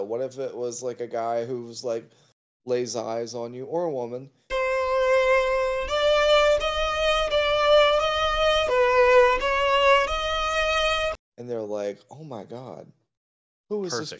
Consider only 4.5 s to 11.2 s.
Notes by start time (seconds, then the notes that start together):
4.50 C5
5.88 D5
6.60 D#5
7.30 D5
7.99 D#5
8.68 B4
9.40 C#5
10.07 D#5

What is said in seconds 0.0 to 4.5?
What if it was like a guy who's like lays eyes on you or a woman,